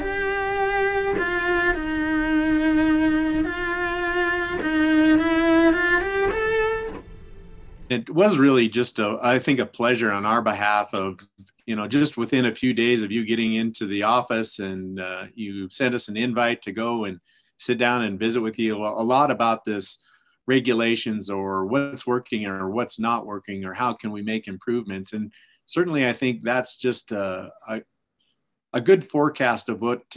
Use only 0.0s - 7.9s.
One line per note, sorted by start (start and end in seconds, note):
0.00 1.14 G4
1.18 1.74 F4
1.74 3.44 D#4
3.44 4.58 F4
4.61 5.18 D#4
5.18 5.73 E4
5.73 6.01 F4
6.01 6.29 G4
6.31 6.88 A4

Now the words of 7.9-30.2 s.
it was really just a I think a pleasure on our behalf of you know just within a few days of you getting into the office and uh, you sent us an invite to go and sit down and visit with you a lot about this regulations or what's working or what's not working or how can we make improvements and certainly I think that's just a, a a good forecast of what